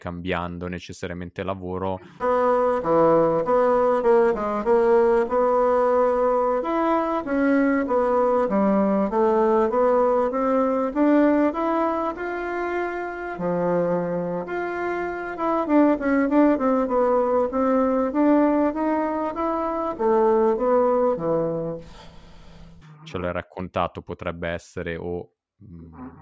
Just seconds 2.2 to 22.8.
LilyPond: \new Staff \with { instrumentName = "bassoon" } { \time 4/4 \tempo 4 = 98 b4 e4 b4 ais8 gis8 | ais4 b2~ b16 e'8.~ | e'16 cis'4 b4 g4 a8.~ | a16 b4 c'4 d'4 e'8.~ |
e'16 f'2 f4.~ f16 | f'4. e'8 d'8 cis'8 d'8 c'8 | b4 c'4 d'4 dis'4 | e'4 a4 b4 e4 | }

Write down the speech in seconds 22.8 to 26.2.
Ce l'hai raccontato, potrebbe essere o Mm,